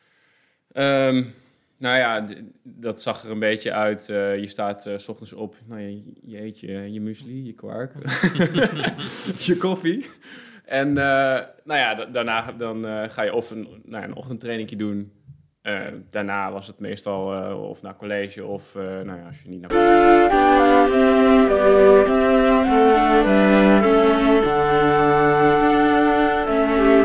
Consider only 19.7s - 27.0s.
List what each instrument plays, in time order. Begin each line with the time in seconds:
19.70 cello D4, viola F4, clarinet A4, flute F5
20.29 cello B3, viola D4, clarinet G4, flute G5
20.58 flute F5
20.88 cello C4, viola C4, flute E5
21.46 viola G3, cello B3, flute D5
22.05 viola C4, cello C4, flute E5
22.63 cello A3, clarinet A4, flute F#5
22.94 viola D4
23.23 cello G3, clarinet B4, flute E5
23.80 cello A3, viola C#4, clarinet A4
24.41 cello D3, viola D4, flute F#5
25.60 cello D4
26.46 cello A3, viola C#4, flute E5
26.77 clarinet G4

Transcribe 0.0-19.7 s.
Ehm, nou ja, dat zag er een beetje uit. je staat s ochtends op, nou, je, je eet je, je muesli, je kwark, je koffie. En eh, nou ja, da- daarna dan, eh, ga je of een, nou, een ochtendtrainingje doen. Eh, daarna was het meestal of naar college of nou ja, als je niet naar